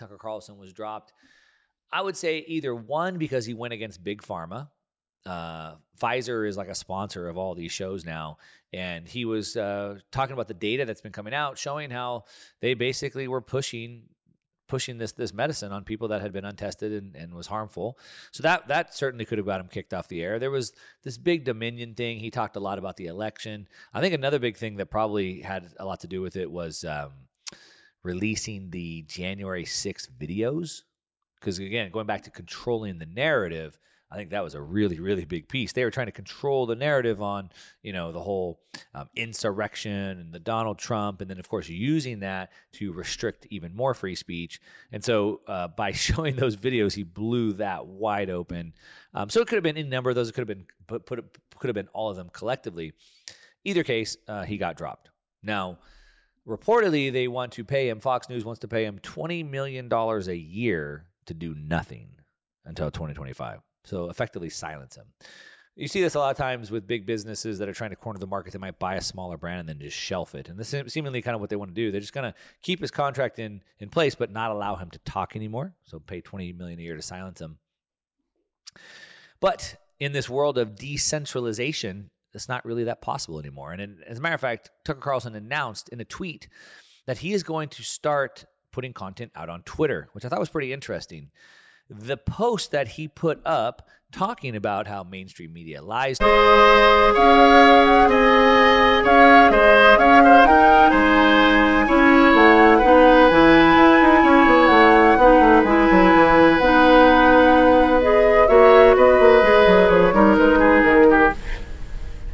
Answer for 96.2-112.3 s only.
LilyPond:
<<
  \new Staff \with { instrumentName = "flute" } { \time 4/4 \tempo 4 = 127 dis''2 f''4. fis''8 | gis''2 f''4 dis''4 | f''4 g''4 gis''2~ | gis''4 fis''2 gis''4~ |
gis''2 fis''2 | gis''2 fis''2~ | fis''4 dis''4 e''4 dis''4~ | dis''4 cis''4 b'4 ais'4 | }
  \new Staff \with { instrumentName = "oboe" } { \time 4/4 c''2 cis''2 | dis''2 cis''4 c''4 | cis''8 c''8 ais'4 c''2 | cis''2 b'2~ |
b'4 cis''2 b'4~ | b'1~ | b'2 cis''4 b'4~ | b'4. ais'4 gis'4 g'8 | }
  \new Staff \with { instrumentName = "clarinet" } { \time 4/4 gis'1~ | gis'1~ | gis'4 dis'2. | e'2 dis'4 e'4~ |
e'2. dis'4 | e'2 dis'2~ | dis'4 gis'4 fis'2 | gis'4. dis'2~ dis'8 | }
  \new Staff \with { instrumentName = "bassoon" } { \time 4/4 gis2 cis'2 | c'2 cis'4 gis4 | cis'4 dis'4 gis2 | cis'4 a4 b4 e4 |
e'8 dis'8 cis'8 b8 a4 b8 a8 | gis8 fis8 e4 b2~ | b2 ais4 b8 ais8 | gis8 fis8 f8 g8 gis4 dis4 | }
>>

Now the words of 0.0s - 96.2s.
Tucker Carlson was dropped. I would say either one because he went against Big Pharma. Uh, Pfizer is like a sponsor of all these shows now, and he was uh, talking about the data that's been coming out, showing how they basically were pushing pushing this this medicine on people that had been untested and, and was harmful. So that that certainly could have got him kicked off the air. There was this big Dominion thing. He talked a lot about the election. I think another big thing that probably had a lot to do with it was um, releasing the January 6th videos. Because again, going back to controlling the narrative, I think that was a really, really big piece. They were trying to control the narrative on, you know, the whole um, insurrection and the Donald Trump, and then of course using that to restrict even more free speech. And so uh, by showing those videos, he blew that wide open. Um, so it could have been any number of those. It could have been put, put could have been all of them collectively. Either case, uh, he got dropped. Now, reportedly, they want to pay him. Fox News wants to pay him twenty million dollars a year to do nothing until 2025. So effectively silence him. You see this a lot of times with big businesses that are trying to corner the market. They might buy a smaller brand and then just shelf it. And this is seemingly kind of what they want to do. They're just going to keep his contract in, in place, but not allow him to talk anymore. So pay 20 million a year to silence him. But in this world of decentralization, it's not really that possible anymore. And as a matter of fact, Tucker Carlson announced in a tweet that he is going to start putting content out on Twitter, which I thought was pretty interesting the post that he put up talking about how mainstream media lies